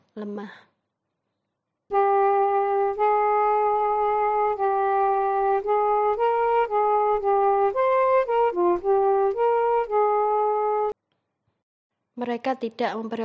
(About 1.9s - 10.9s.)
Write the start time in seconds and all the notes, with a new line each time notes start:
1.90 G4
2.96 G#4
4.55 G4
5.63 G#4
6.16 A#4
6.67 G#4
7.19 G4
7.73 C5
8.25 A#4
8.52 F4
8.81 G4
9.33 A#4
9.86 G#4